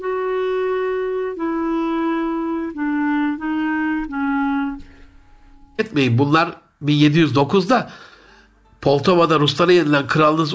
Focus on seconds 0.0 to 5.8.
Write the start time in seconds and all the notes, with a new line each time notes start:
0.00 F#4
1.36 E4
2.74 D4
3.37 D#4
4.08 C#4